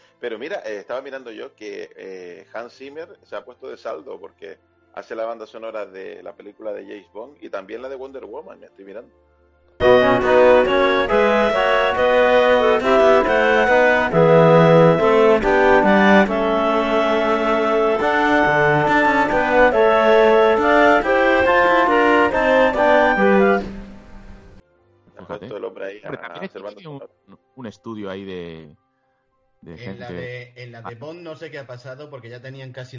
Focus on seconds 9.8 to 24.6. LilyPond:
<<
  \new Staff \with { instrumentName = "clarinet" } { \time 4/4 \tempo 4 = 139 dis''4 b'4 cis''4 e''4~ | e''4 dis''2 e''4 | fis''2 e''2~ | e''4 g''4 fis''4 e''4~ |
e''2. fis''4~ | fis''4 a''4 g''8 fis''8 e''4~ | e''4 f''4 g''4 a''4 | ais''4 a''4 g''4. f''8 | }
  \new Staff \with { instrumentName = "clarinet" } { \time 4/4 fis'2. b'4 | cis''4 b'4. a'8 g'4 | c''4 b'4 gis'2 | a'4 g'4 d''4 a'4~ |
a'1~ | a'2 b'4 cis''4~ | cis''4 d''4 c''2 | ais'4 c''4 d''4 b'4 | }
  \new Staff \with { instrumentName = "trombone" } { \time 4/4 b8 cis'8 dis'4 cis'4 gis'4 | fis'2. e'4~ | e'4 dis'4 b2 | c'4 d'2 cis'4~ |
cis'2. d'4~ | d'2. a'4~ | a'2 g'4 f'4~ | f'4 dis'4 d'4 g'4 | }
  \new Staff \with { instrumentName = "cello" } { \time 4/4 b,4 b4 ais4 gis4 | ais4 b2 c'8 b8 | a4 b4 e2 | a4 b4 g4 a4~ |
a2. d'4 | d4 d'8 cis'8 b4 a4~ | a4 d'4 e'4 f'8 e'8 | d'4 c'4 b4 g4 | }
>>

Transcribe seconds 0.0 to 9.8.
Pero mira, eh, estaba mirando yo que eh, Hans Zimmer se ha puesto de saldo porque hace la banda sonora de la película de James Bond y también la de Wonder Woman, me estoy mirando.